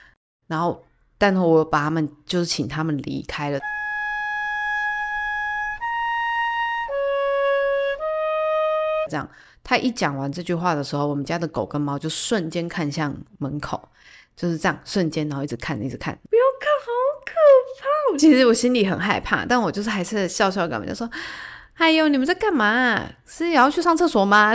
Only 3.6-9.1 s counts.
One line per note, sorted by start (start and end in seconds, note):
3.60 5.78 G#5
5.79 6.88 A#5
6.88 7.97 C#5
7.97 9.06 D#5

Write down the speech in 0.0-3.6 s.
然后，但是我把他们就是请他们离开了。